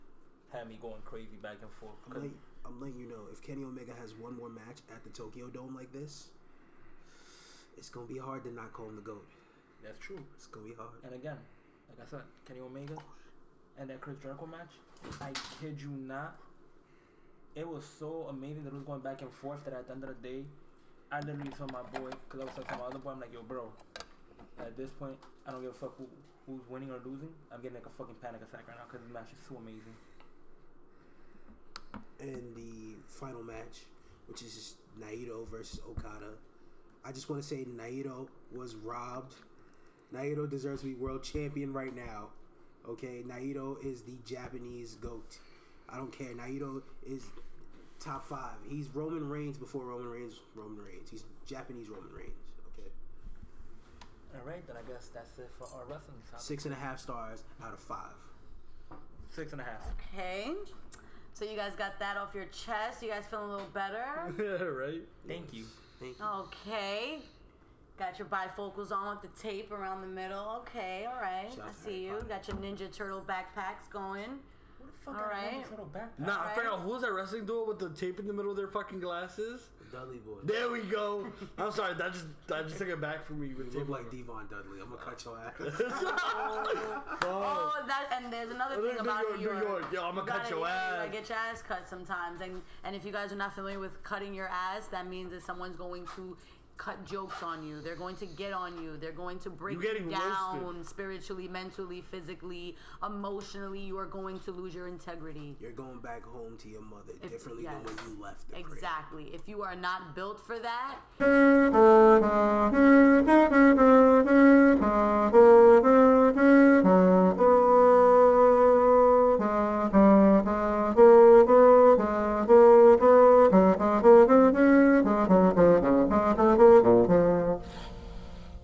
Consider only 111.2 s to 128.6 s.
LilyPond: \new Staff \with { instrumentName = "bassoon" } { \time 4/4 \tempo 4 = 117 cis'4 a4 gis4 cis'4 | dis'8 cis'8 c'4 cis'4 gis4 | ais4 c'4 cis'4 fis4 | b1 |
gis4 g4 gis4 ais4 | b4 gis4 ais4 b4 | fis8 gis8 ais8 c'8 cis'4 gis8 fis8 | f8 cis8 gis8 a8 ais8 ais,8 f4 | }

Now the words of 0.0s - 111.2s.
had me going crazy back and forth. I'm letting, I'm letting you know if Kenny Omega has one more match at the Tokyo Dome like this, it's gonna be hard to not call him the GOAT. That's true. It's gonna be hard. And again, like I said, Kenny Omega and that Chris Jericho match, I kid you not, it was so amazing that it was going back and forth that at the end of the day, I literally told my boy, because I was talking to my other boy, I'm like, yo, bro, at this point, I don't give a fuck who, who's winning or losing. I'm getting like a fucking panic attack right now because this match is so amazing. And the final match, which is Naito versus Okada. I just want to say Naito was robbed. Naito deserves to be world champion right now. Okay, Naito is the Japanese goat. I don't care. Naito is top five. He's Roman Reigns before Roman Reigns. Roman Reigns. He's Japanese Roman Reigns. Okay, All right, then I guess that's it for our wrestling topic. six and a half stars out of five. Six and a half. Okay. So you guys got that off your chest. You guys feeling a little better? yeah, right. Thank you. Thank you. Okay. Got your bifocals on with the tape around the middle. Okay, all right. Shout I see you. Got your Ninja Turtle backpacks going. What the fuck All got a right. Ninja Turtle backpack? Nah, I forgot who was that wrestling duo with the tape in the middle of their fucking glasses? Dudley boy. There we go. I'm sorry, that just that just took it back for me with You tape. look like Devon Dudley. I'm gonna cut your ass. Oh, that and there's another thing New about York, New New York. York. Yo, I'ma You cut your you ass. gotta get your ass cut sometimes, and and if you guys are not familiar with cutting your ass, that means that someone's going to cut jokes on you. They're going to get on you. They're going to break You're you getting down roasted. spiritually, mentally, physically, emotionally. You are going to lose your integrity. You're going back home to your mother If- differently yes. than when you left the crib. Exactly. If you are not built for that,